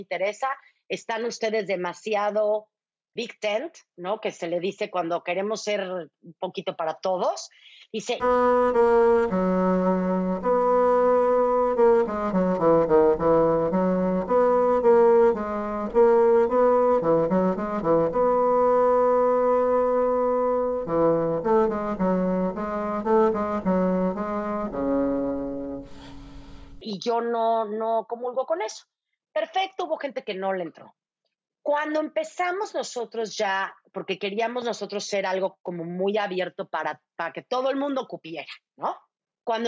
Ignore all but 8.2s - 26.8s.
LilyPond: \new Staff \with { instrumentName = "bassoon" } { \time 4/4 \tempo 4 = 109 b4 ais4 fis2 | b2~ b8 ais8 gis8 fis8 | e8 dis8 e4 fis4 b4 | ais4 gis4 ais4 b4 |
e8 fis8 gis8 e8 b2~ | b2. e4 | a8 gis8 fis4 gis4 a8 gis8 | fis4 gis4 cis2 | }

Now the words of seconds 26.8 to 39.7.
y yo no, no comulgo con eso. Perfecto, hubo gente que no le entró. Cuando empezamos nosotros ya, porque queríamos nosotros ser algo como muy abierto para, para que todo el mundo cupiera, ¿no? Cuando